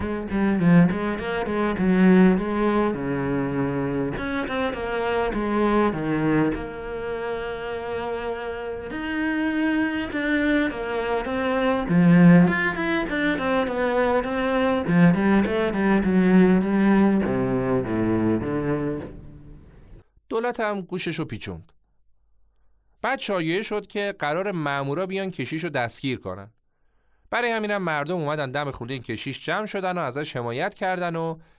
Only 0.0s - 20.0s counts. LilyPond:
\new Staff \with { instrumentName = "cello" } { \time 4/4 \tempo 4 = 101 gis8 g8 f8 gis8 ais8 gis8 fis4 | gis4 cis2 cis'8 c'8 | ais4 gis4 dis4 ais4~ | ais2. dis'4~ |
dis'4 d'4 ais4 c'4 | f4 f'8 e'8 d'8 c'8 b4 | c'4 f8 g8 a8 g8 fis4 | g4 c4 a,4 d4 | }